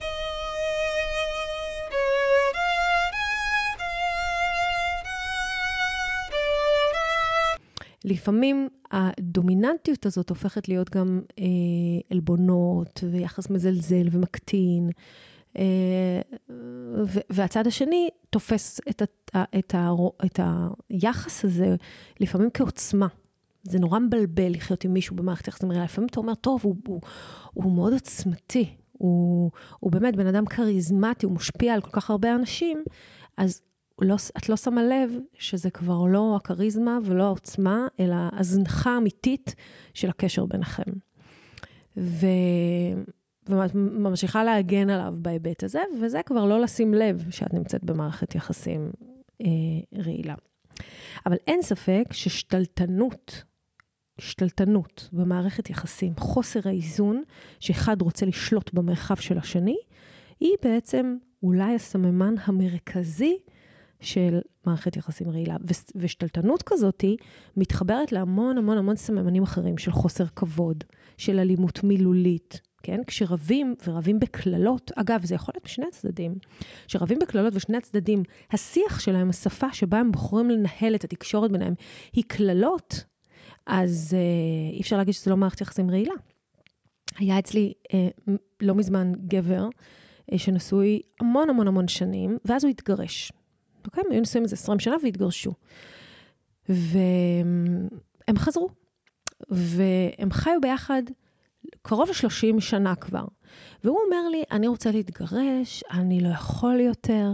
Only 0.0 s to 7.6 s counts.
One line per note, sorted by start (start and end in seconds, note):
0.00 1.90 D#5
1.91 2.53 C#5
2.53 3.11 F5
3.11 3.75 G#5
3.78 5.04 F5
5.04 6.30 F#5
6.31 6.93 D5
6.93 7.56 E5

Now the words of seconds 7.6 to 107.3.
לפעמים הדומיננטיות הזאת הופכת להיות גם אה, עלבונות ויחס מזלזל ומקטין, אה, והצד השני תופס את, ה, את, ה, את היחס הזה לפעמים כעוצמה. זה נורא מבלבל לחיות עם מישהו במערכת יחסים רעילה. לפעמים אתה אומר, טוב, הוא, הוא, הוא מאוד עוצמתי, הוא, הוא באמת בן אדם כריזמטי, הוא משפיע על כל כך הרבה אנשים, אז לא, את לא שמה לב שזה כבר לא הכריזמה ולא העוצמה, אלא הזנחה אמיתית של הקשר ביניכם. ו... וממשיכה להגן עליו בהיבט הזה, וזה כבר לא לשים לב שאת נמצאת במערכת יחסים אה, רעילה. אבל אין ספק ששתלטנות, שתלטנות במערכת יחסים, חוסר האיזון, שאחד רוצה לשלוט במרחב של השני, היא בעצם אולי הסממן המרכזי של מערכת יחסים רעילה. ושתלטנות כזאת מתחברת להמון המון המון סממנים אחרים של חוסר כבוד, של אלימות מילולית, כן? כשרבים, ורבים בקללות, אגב, זה יכול להיות משני הצדדים, כשרבים בקללות ושני הצדדים, השיח שלהם, השפה שבה הם בוחרים לנהל את התקשורת ביניהם, היא קללות, אז אה, אי אפשר להגיד שזה לא מערכת יחסים רעילה. היה אצלי אה, לא מזמן גבר אה, שנשוי המון המון המון שנים, ואז הוא התגרש. אוקיי? הם היו נשואים איזה 20 שנה והתגרשו. והם חזרו, והם חיו ביחד קרוב ל-30 שנה כבר. והוא אומר לי, אני רוצה להתגרש, אני לא יכול יותר.